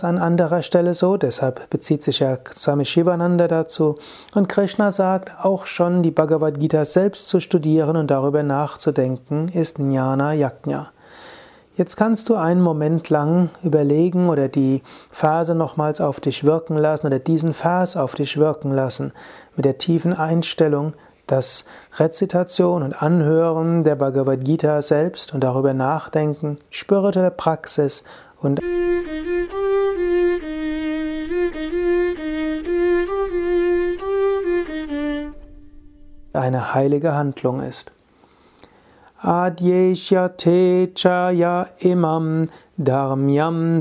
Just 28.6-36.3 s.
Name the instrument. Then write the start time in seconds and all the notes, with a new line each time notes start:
viola
28.60 F4
29.06 D#4
29.25 F4
29.51 G4
29.95 F4
30.41 D#4
31.29 F4
31.54 D#4
31.70 F4
32.17 D#4
32.66 F4
33.07 G4
33.29 F4
33.99 G4
34.43 F4
34.66 D#4
34.87 D4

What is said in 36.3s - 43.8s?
eine heilige Handlung ist. Adyeshya te chaya imam dharmyam